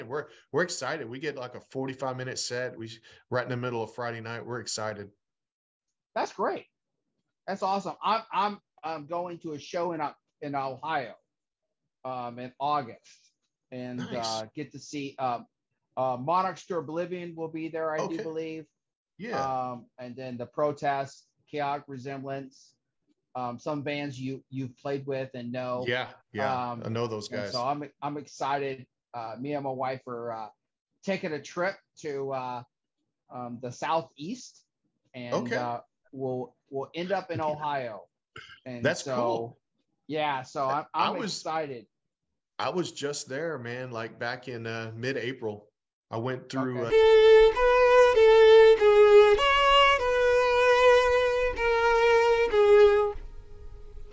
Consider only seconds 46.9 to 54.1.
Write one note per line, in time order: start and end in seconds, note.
46.90 47.52 A4
47.55 48.15 B4
48.15 48.76 A4
48.79 49.37 G#4
49.37 49.99 C#5
49.99 51.53 B4
51.56 52.49 A#4
52.51 53.12 G#4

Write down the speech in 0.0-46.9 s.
We, we're we're excited. We get like a 45 minute set. We right in the middle of Friday night. We're excited. That's great. That's awesome. I'm I'm I'm going to a show in in Ohio um in August and nice. uh, get to see um Uh, Monarchs to Oblivion will be there, I Okay. do believe. Yeah. Um, and then the Protest, Chaotic Resemblance, um, some bands you you've played with and know. yeah. Yeah. um, I know those guys. so I'm I'm excited. Uh, me and my wife are uh, taking a trip to uh, um, the southeast, and Okay. uh, we'll we'll end up in Ohio. And That's so, cool. Yeah, so I'm I I'm was- excited. I was just there, man, like back in uh, mid-April. I went through Okay.